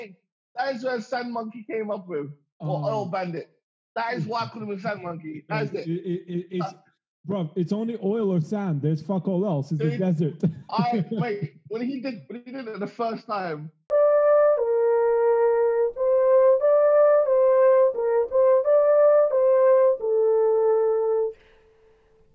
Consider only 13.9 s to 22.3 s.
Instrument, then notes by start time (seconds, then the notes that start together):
horn
13.90 D5
14.57 A#4
15.96 C5
16.60 D5
17.26 C5
17.94 A#4
18.31 C5
18.64 D5
19.31 C5
20.00 A4